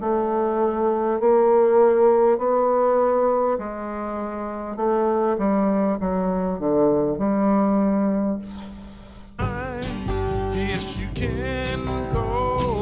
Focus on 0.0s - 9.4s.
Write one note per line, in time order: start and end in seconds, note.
0.00 1.19 A3
1.19 2.37 A#3
2.37 3.57 B3
3.58 4.76 G#3
4.76 5.36 A3
5.38 5.98 G3
5.99 6.58 F#3
6.58 7.18 D3
7.18 8.38 G3